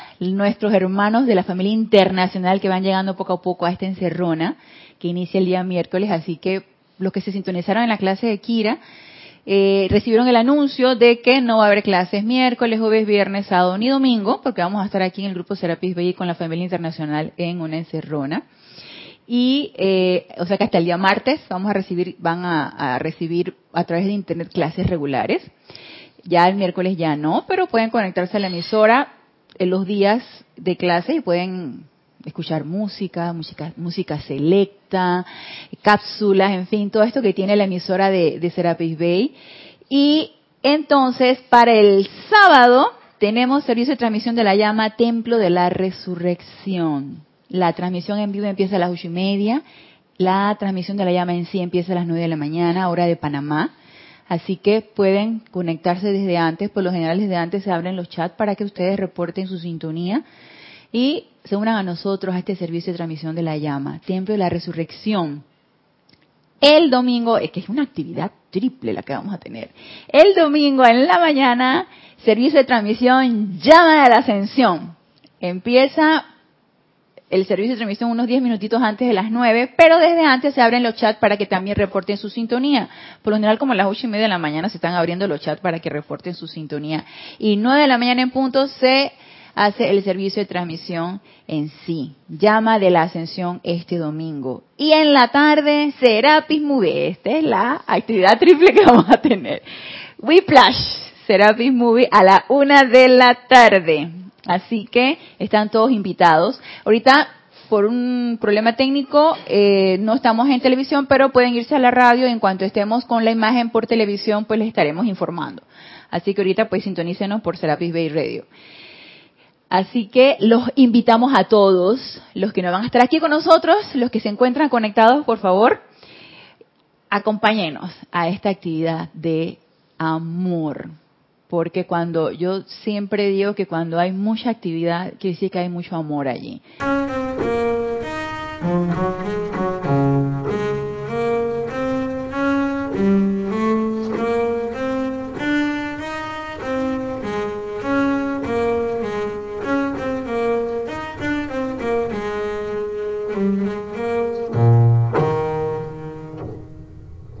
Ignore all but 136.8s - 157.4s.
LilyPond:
\new Staff \with { instrumentName = "double bass" } { \time 4/4 \tempo 4 = 98 cis'8 c'8 ais4 dis'4 f8 fis8 | gis8 fis8 cis4 gis4 ais4 | c'4 cis'4 g4 a4 | ais4 c'4 d'4 dis'4 |
c'4 gis4 cis'4 ais4 | gis4 cis'8 c'8 ais4 dis'8 d'8 | c'8 ais8 gis2 g8 gis8 | ais4 ais,4 dis2 | }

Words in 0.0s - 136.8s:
nuestros hermanos de la familia internacional que van llegando poco a poco a esta encerrona que inicia el día miércoles, así que los que se sintonizaron en la clase de Kira, eh, recibieron el anuncio de que no va a haber clases miércoles, jueves, viernes, sábado ni domingo, porque vamos a estar aquí en el grupo Serapis Bay con la familia internacional en una encerrona. Y, eh, o sea que hasta el día martes vamos a recibir, van a, recibir a través de internet clases regulares. Ya el miércoles ya no, pero pueden conectarse a la emisora en los días de clase y pueden escuchar música, música, música selecta, cápsulas, en fin, todo esto que tiene la emisora de, de Serapis Bay. Y entonces, para el sábado, tenemos servicio de transmisión de la llama Templo de la Resurrección. La transmisión en vivo empieza a las ocho y media. La transmisión de la llama en sí empieza a las nueve de la mañana, hora de Panamá. Así que pueden conectarse desde antes, por lo general desde antes se abren los chats para que ustedes reporten su sintonía y se unan a nosotros a este servicio de transmisión de la llama, Templo de la Resurrección. El domingo, es que es una actividad triple la que vamos a tener. El domingo en la mañana, servicio de transmisión Llama de la Ascensión. Empieza el servicio de transmisión unos 10 minutitos antes de las 9, pero desde antes se abren los chats para que también reporten su sintonía. Por lo general, como a las 8 y media de la mañana se están abriendo los chats para que reporten su sintonía. Y 9 de la mañana en punto se hace el servicio de transmisión en sí. Llama de la ascensión este domingo. Y en la tarde, Serapis Movie. Esta es la actividad triple que vamos a tener. Whiplash, Serapis Movie a la una de la tarde. Así que están todos invitados. Ahorita, por un problema técnico, eh, no estamos en televisión, pero pueden irse a la radio. En cuanto estemos con la imagen por televisión, pues les estaremos informando. Así que ahorita, pues sintonícenos por Serapis Bay Radio. Así que los invitamos a todos, los que no van a estar aquí con nosotros, los que se encuentran conectados, por favor, acompáñenos a esta actividad de amor. Porque cuando yo siempre digo que cuando hay mucha actividad, quiere decir que hay mucho amor allí,